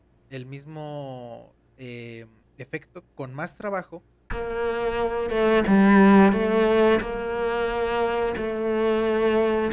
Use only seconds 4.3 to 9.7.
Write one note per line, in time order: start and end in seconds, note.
4.31 5.29 A#3
5.29 5.63 A3
5.67 6.32 G3
6.32 7.00 A3
7.00 8.34 A#3
8.36 9.71 A3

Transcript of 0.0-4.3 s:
el mismo eh, efecto con más trabajo,